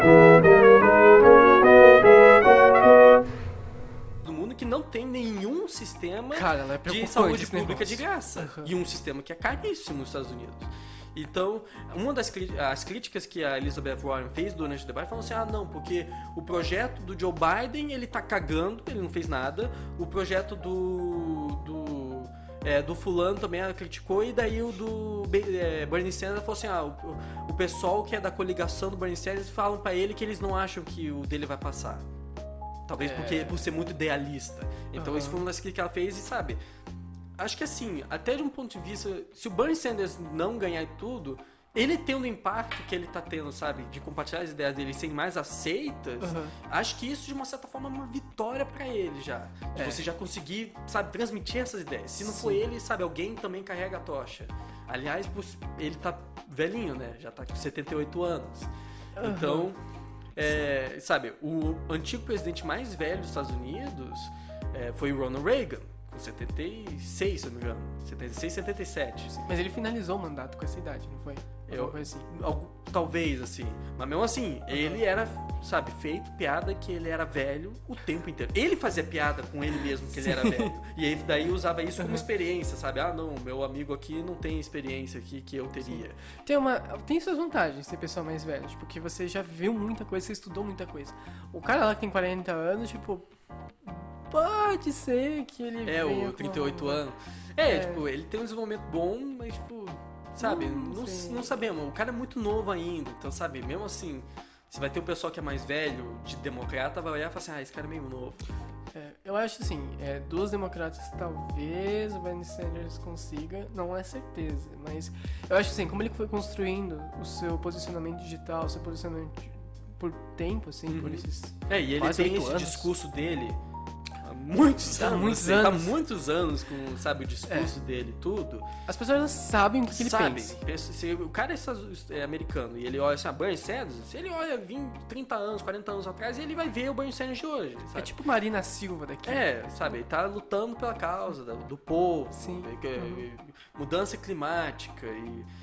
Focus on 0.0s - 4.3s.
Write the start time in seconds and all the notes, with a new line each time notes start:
0.00 E3 B3 G#4 E5
0.40 G3 A#3 A#4 D#5
0.62 C#5
0.80 G#3 D#4 G#4 B4
1.19 A#3 C#4 C#5
1.41 F#4
1.61 B3 D#5
1.81 A#3
2.01 G#3 G#4 B4 E5
2.41 A#3 F#4 C#5 F#5
2.73 E5
2.81 B3 B4 D#5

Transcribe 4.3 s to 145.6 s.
do mundo que não tem nenhum sistema Cara, é de saúde pública de graça. Aham. E um sistema que é caríssimo nos Estados Unidos. Então, uma das as críticas que a Elizabeth Warren fez durante o debate falou assim: ah, não, porque o projeto do Joe Biden ele tá cagando, ele não fez nada. O projeto do. Do é, do fulano também ela criticou, e daí o do é, Bernie Sanders falou assim: ah, o, o pessoal que é da coligação do Bernie Sanders falam pra ele que eles não acham que o dele vai passar. Talvez É. porque por ser muito idealista. Então Aham. isso foi uma das que ela fez e sabe. Acho que assim, até de um ponto de vista, se o Bernie Sanders não ganhar tudo, ele tendo o impacto que ele tá tendo, sabe, de compartilhar as ideias dele serem mais aceitas, Aham. acho que isso de uma certa forma é uma vitória pra ele já. De É. você já conseguir, sabe, transmitir essas ideias. Se não Sim. for ele, sabe, alguém também carrega a tocha. Aliás, ele tá velhinho, né? Já tá com 78 anos. Então, é, sabe, o antigo presidente mais velho dos Estados Unidos é, foi o Ronald Reagan, 76, se eu não me engano. 76, 77. Mas ele finalizou o mandato com essa idade, não foi? Eu- coisa assim. Algu- talvez, assim. Mas mesmo assim, ele era, sabe, feito piada que ele era velho o tempo inteiro. Ele fazia piada com ele mesmo que ele era velho. E aí daí usava isso como experiência, sabe? Ah, não, meu amigo aqui não tem experiência aqui que eu teria. Tem, uma, tem suas vantagens ser pessoa mais velha, tipo, porque você já viu muita coisa, você estudou muita coisa. O cara lá que tem 40 anos, tipo, pode ser que ele É, o com 38 uma- anos. É, É. tipo, ele tem um desenvolvimento bom, mas, tipo, sabe, Hum, não, não sabemos. O cara é muito novo ainda, então, sabe, mesmo assim, você vai ter o pessoal que é mais velho, de democrata, vai olhar e falar assim, ah, esse cara é meio novo. É, eu acho assim, é, duas democratas talvez o Bernie Sanders consiga, não é certeza, mas eu acho assim, como ele foi construindo o seu posicionamento digital, o seu posicionamento por tempo, assim, por Uhum. esses É, e ele tem esse anos. discurso dele há muitos Há anos. muitos assim, anos. muitos anos com, sabe, o discurso dele e tudo. As pessoas sabem o que, ele sabe, pensa. se o cara é, é americano e ele olha assim, ah, Bernie Sanders, se ele olha 20, 30 anos, 40 anos atrás, ele vai ver o Bernie Sanders de hoje, sabe? É tipo Marina Silva daqui. É, sabe, ele tá lutando pela causa do, do povo, Sim. né, que- mudança climática e,